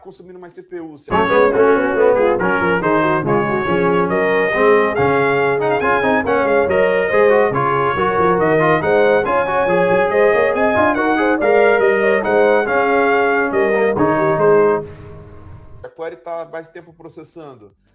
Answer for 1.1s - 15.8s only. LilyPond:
<<
  \new Staff \with { instrumentName = "trumpet" } { \time 4/4 \tempo 4 = 140 cis''4 fis'4. gis'8 ais'4 | c''4 cis''2 dis''4~ | dis''4 f''4. fis''16 f''16 gis''4 | fis''8 f''8 dis''2 cis''4~ |
cis''4 dis''4 fis''4 gis''4~ | gis''4 dis''4 gis''4 fis''4 | f''4 dis''4 fis''4 f''4~ | f''4 dis''4 cis''4 c''4 | }
  \new Staff \with { instrumentName = "horn" } { \time 4/4 cis'2~ cis'8 f'8 fis'8 ais'8 | gis'8 fis'8 f'8 fis'8 gis'4 ais'4 | gis'1 | cis''2 c''4 gis'4 |
ais'2 c''4 cis''4~ | cis''4 c''8 cis''8 dis''4 ais'8 c''8 | d''4 dis''8 cis''8 c''4 gis'4~ | gis'4 ais'4 gis'8 g'8 gis'4 | }
  \new Staff \with { instrumentName = "trombone" } { \time 4/4 a8 b8 cis'4 b4 cis'4 | dis'4 gis4 cis'2 | c'4 cis'4. dis'8 f'8 dis'8 | cis'4 ais'4 gis'8 fis'8 f'4 |
fis'4. f'8 dis'4 f'8 fis'8 | gis'2~ gis'8 f'8 fis'8 gis'8 | ais'2 dis'4 cis'4~ | cis'4. ais8 dis'2 | }
  \new Staff \with { instrumentName = "tuba" } { \time 4/4 fis8 gis8 a8 b8 a8 gis8 fis8 f8 | dis4 cis4 f4 fis4 | gis4 cis2 cis'8 c'8 | ais8 gis8 fis4 gis4 cis4 |
fis8 f8 dis4 gis4 cis'4 | f8 fis8 gis8 ais8 c'8 d'8 dis'4 | gis4 g4 gis4 cis'4~ | cis'4 g4 dis4 gis4 | }
>>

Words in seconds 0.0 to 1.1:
consumindo mais CPU, se